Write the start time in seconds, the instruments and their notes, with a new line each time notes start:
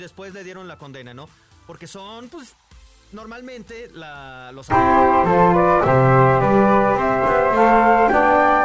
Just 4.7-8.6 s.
4.70 double bass C4, saxophone E4, flute G4 C5
5.24 double bass F3, saxophone F4, flute A4
5.53 flute B4 D5
5.82 double bass C3, saxophone G4, flute C5 E5
6.40 double bass G3, flute B4 D5
6.94 double bass C4, flute C5 E5
7.26 double bass B3
7.51 double bass A3, saxophone A4, flute F5
8.08 double bass B3, saxophone D4, flute D5 G5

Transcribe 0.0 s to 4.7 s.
después le dieron la condena, ¿no? Porque son, pues, normalmente los